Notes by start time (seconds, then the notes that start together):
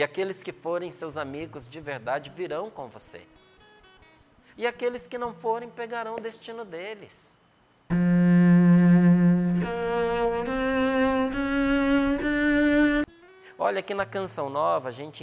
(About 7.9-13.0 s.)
7.90 F3
9.63 A#3
10.46 C4
11.32 C#4
12.22 D4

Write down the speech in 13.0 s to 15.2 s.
Olha, aqui na Canção Nova a gente